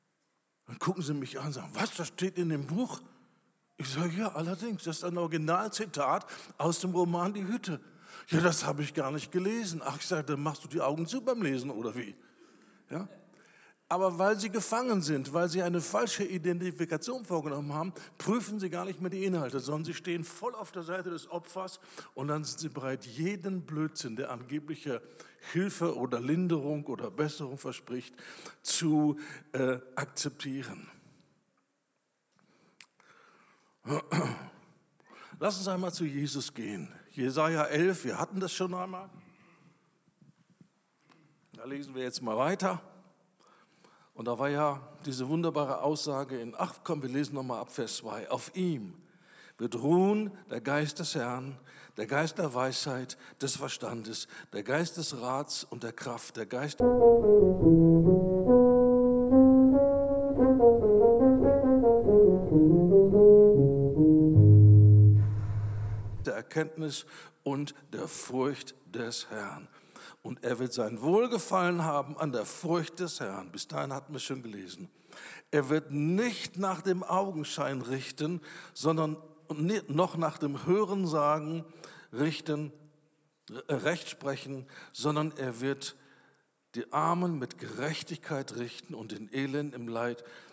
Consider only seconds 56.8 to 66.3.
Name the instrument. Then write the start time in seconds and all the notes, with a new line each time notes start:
tuba
56.80 B3
57.00 A#3
57.21 G#3
57.39 F#3
57.61 E3
58.04 F#3
58.46 B3
59.30 C4
59.71 C#4
60.38 C4
60.59 A#3
60.81 G#3
61.00 A#3
61.19 C4
61.42 C#4
61.62 C4
61.82 A#3
62.06 G#3
62.24 F#3
62.51 D#3
62.68 F3
62.89 G3
63.13 G#3
63.55 C#3
63.95 D#3
64.34 G#2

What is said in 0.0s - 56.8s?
Dann gucken sie mich an und sagen, was, das steht in dem Buch? Ich sage, ja, allerdings, das ist ein Originalzitat aus dem Roman Die Hütte. Ja, das habe ich gar nicht gelesen. Ach, ich sage, dann machst du die Augen zu beim Lesen oder wie? Ja? Aber weil sie gefangen sind, weil sie eine falsche Identifikation vorgenommen haben, prüfen sie gar nicht mehr die Inhalte, sondern sie stehen voll auf der Seite des Opfers und dann sind sie bereit, jeden Blödsinn, der angebliche Hilfe oder Linderung oder Besserung verspricht, zu äh, akzeptieren. Lass uns einmal zu Jesus gehen. Jesaja 11, wir hatten das schon einmal. Da lesen wir jetzt mal weiter. Und da war ja diese wunderbare Aussage in, ach komm, wir lesen nochmal ab Vers 2, auf ihm wird ruhen der Geist des Herrn, der Geist der Weisheit, des Verstandes, der Geist des Rats und der Kraft, der Geist